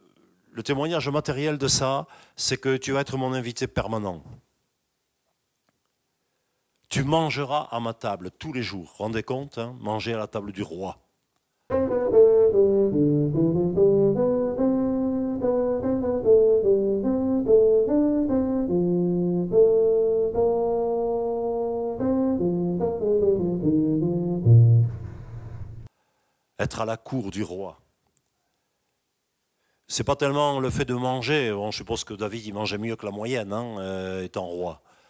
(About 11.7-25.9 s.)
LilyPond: \new Staff \with { instrumentName = "tuba" } { \time 4/4 \tempo 4 = 146 c'8 b8 a4 g4 d4 | e8 f8 g4 b4 c'4~ | c'4 b4 c'8 b8 a4 | g4 c'4 a4 d'4 |
c'4 f2 a4~ | a4 ais2.~ | ais4 c'4 f4 ais8 gis8 | g8 f8 dis4 f4 ais,4 | }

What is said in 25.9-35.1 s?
Être à la cour du roi. C'est pas tellement le fait de manger. Je suppose que David il mangeait mieux que la moyenne, hein, euh, étant roi.